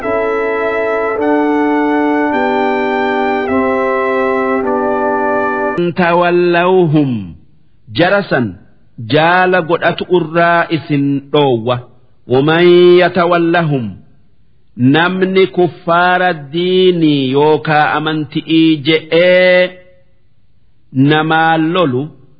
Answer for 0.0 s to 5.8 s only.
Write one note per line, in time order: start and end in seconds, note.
0.00 1.17 C#4
0.00 1.15 E4
0.00 2.31 A4
0.00 1.17 E5
1.17 3.47 D4
1.17 2.32 D4
1.17 2.32 F#5
2.31 3.47 B3
2.31 5.77 G4
2.31 3.47 G5
3.47 4.62 C4
3.47 4.62 E5
4.62 5.78 B3
4.62 5.77 D4
4.62 5.78 D5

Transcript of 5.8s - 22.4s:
tawallawhum jarasan jaala godhatu irraa isin dhoowwa waman yatawallahum namni kuffaara diinii yookaa amanti'ii je'ee namaa lolu